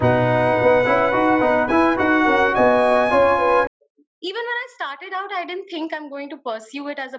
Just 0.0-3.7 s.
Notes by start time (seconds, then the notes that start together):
0.00 B2 D#4 B4 F#5
0.62 B3
0.85 C#4 E4
1.12 D#4 F#4
1.40 B3 D#4
1.68 E4 G#5
1.97 D#4 F#4 F#5
2.24 C#4 A#4
2.54 B3 D#5 G#5
3.10 C#4 F4 C#5
3.38 B4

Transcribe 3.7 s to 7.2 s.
even when i started out i didn't think i'm going to pursue it as a